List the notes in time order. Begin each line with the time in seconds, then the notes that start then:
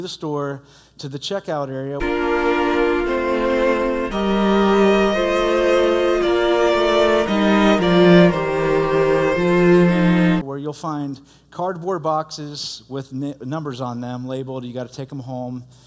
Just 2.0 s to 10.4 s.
2.00 A#3 D4 F4 A#4
3.04 A3 C4 C5
4.10 G3 G4 A#4 D#5
5.13 A3 F4 C5
6.21 A#3 A#4 D5
6.73 A3
7.27 G3 D#4 D#5
7.78 F3 F4 D5
8.30 D#3 G4 C5
9.36 F3 F4 A4
9.88 D#4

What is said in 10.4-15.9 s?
where you'll find cardboard boxes with n- numbers on them labeled. You got to take them home,